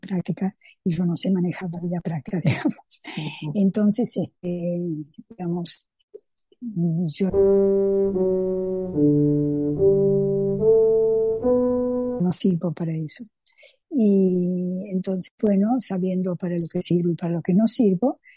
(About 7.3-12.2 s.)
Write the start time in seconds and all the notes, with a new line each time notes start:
7.31 G3
8.13 F#3
8.94 D3
9.77 G3
10.59 A3
11.42 B3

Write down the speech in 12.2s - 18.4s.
no sirvo para eso. Y entonces, bueno, sabiendo para lo que sirvo y para lo que no sirvo,